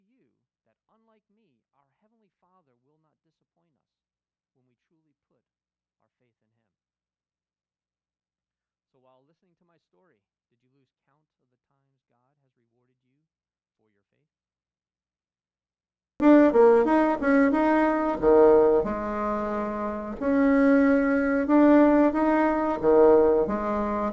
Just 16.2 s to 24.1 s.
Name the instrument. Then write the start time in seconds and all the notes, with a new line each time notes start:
bassoon
16.20 D4
16.52 A#3
16.84 D#4
17.20 C#4
17.51 D#4
18.20 D#3
18.83 G#3
20.20 C#4
21.47 D4
22.13 D#4
22.81 D#3
23.46 G#3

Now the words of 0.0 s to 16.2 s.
you that, unlike me, our Heavenly Father will not disappoint us when we truly put our faith in Him. So, while listening to my story, did you lose count of the times God has rewarded you for your faith?